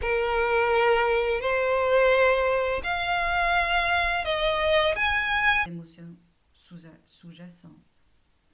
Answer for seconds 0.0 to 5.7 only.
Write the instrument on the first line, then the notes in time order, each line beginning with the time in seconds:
violin
0.01 A#4
1.41 C5
2.83 F5
4.24 D#5
4.95 G#5